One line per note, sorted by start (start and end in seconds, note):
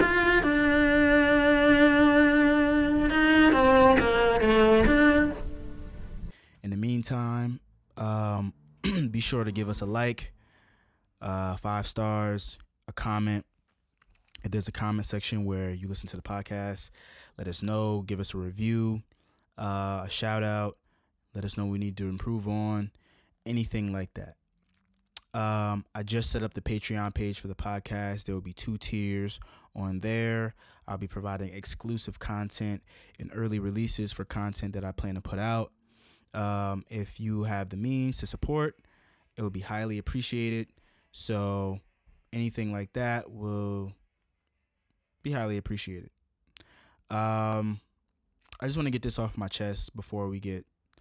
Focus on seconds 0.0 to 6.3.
0.00 0.43 F4
0.43 3.09 D4
3.09 3.52 D#4
3.52 3.97 C4
3.99 4.40 A#3
4.40 4.84 A3
4.86 5.30 D4